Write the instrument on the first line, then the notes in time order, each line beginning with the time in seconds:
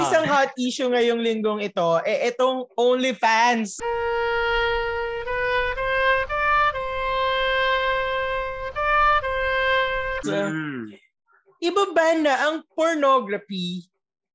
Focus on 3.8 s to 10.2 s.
oboe
3.80 A#4
5.25 B4
5.76 C5
6.28 D5
6.73 C5
8.75 D5
9.22 C5